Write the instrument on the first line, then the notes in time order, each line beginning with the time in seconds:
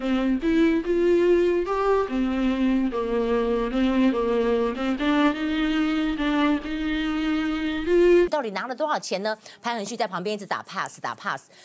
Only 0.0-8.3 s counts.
viola
0.00 C4
0.42 E4
0.85 F4
1.66 G4
2.08 C4
2.91 A#3
3.71 C4
4.12 A#3
4.76 C4
4.99 D4
5.34 D#4
6.17 D4
6.64 D#4
7.86 F4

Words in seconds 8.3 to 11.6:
到底拿了多少钱呢？”潘恒旭在旁边一直打 pass 打 pass。